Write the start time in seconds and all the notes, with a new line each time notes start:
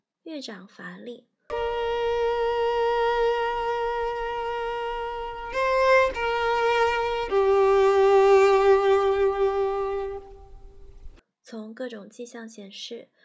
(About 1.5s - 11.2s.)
1.50 A#4
5.53 C5
6.14 A#4
7.29 G4